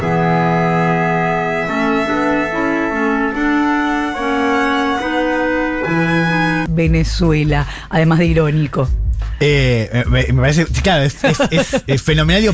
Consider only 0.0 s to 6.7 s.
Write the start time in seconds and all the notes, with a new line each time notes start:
0.00 E3 B3 G#4 E5
1.67 A3 C#4 A4
2.05 B3 D4
2.52 C#4 E4
2.90 A3 C#4
3.33 D4 F#5
4.14 A#3 C#4 C#5
4.99 B3 D#4 B4
5.83 E3 E4 G#5
6.27 D#4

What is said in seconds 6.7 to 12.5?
Venezuela, además de irónico? Eh, me, me parece, claro, es, es- es- es fenomenal